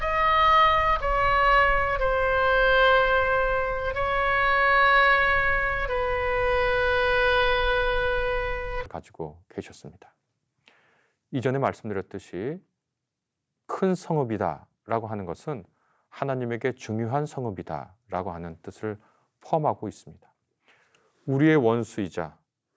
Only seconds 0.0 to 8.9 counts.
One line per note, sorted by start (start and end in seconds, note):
0.00 0.98 D#5
1.01 1.99 C#5
1.99 3.94 C5
3.94 5.88 C#5
5.88 8.83 B4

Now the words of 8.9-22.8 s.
가지고 계셨습니다. 이전에 말씀드렸듯이 큰 성읍이다 라고 하는 것은 하나님에게 중요한 성읍이다 라고 하는 뜻을 포함하고 있습니다. 우리의 원수이자